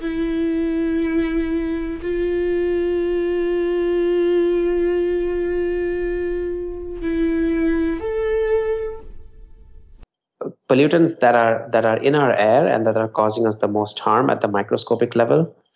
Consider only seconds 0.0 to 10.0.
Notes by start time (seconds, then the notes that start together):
0.00 E4
2.01 F4
7.01 E4
8.00 A4